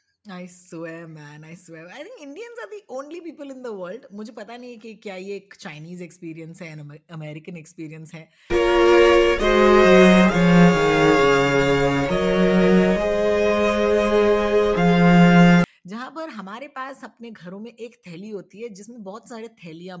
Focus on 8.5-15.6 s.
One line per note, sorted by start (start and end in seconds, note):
8.50 9.39 A#3
8.50 9.38 F4
8.50 9.38 A#4
8.50 9.39 C#5
9.39 9.84 G#3
9.39 10.24 F#4
9.39 10.32 C5
9.39 10.29 D#5
9.84 10.29 F#3
10.24 12.04 G#4
10.24 12.08 F5
10.32 10.74 F3
10.32 13.01 C#5
10.74 11.18 D#3
11.21 12.09 C#3
12.07 12.95 F#3
12.07 12.96 A#4
12.07 14.76 D#5
12.95 14.74 G#3
12.95 15.64 G#4
13.01 15.64 C5
14.76 15.64 F3
14.76 15.64 F5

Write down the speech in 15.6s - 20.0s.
जहाँ पर हमारे पास अपने घरों में एक थैली होती है जिसमें बहुत सारे थैलियाँ